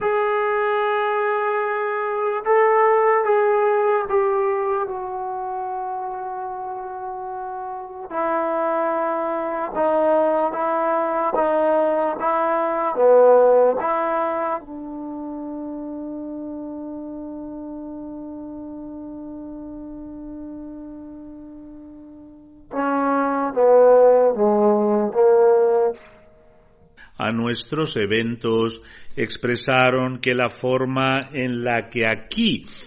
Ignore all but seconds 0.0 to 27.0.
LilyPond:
\new Staff \with { instrumentName = "trombone" } { \time 4/4 \tempo 4 = 74 gis'2. a'4 | gis'4 g'4 fis'2~ | fis'2 e'2 | dis'4 e'4 dis'4 e'4 |
b4 e'4 d'2~ | d'1~ | d'1 | cis'4 b4 gis4 ais4 | }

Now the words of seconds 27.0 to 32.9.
a nuestros eventos expresaron que la forma en la que aquí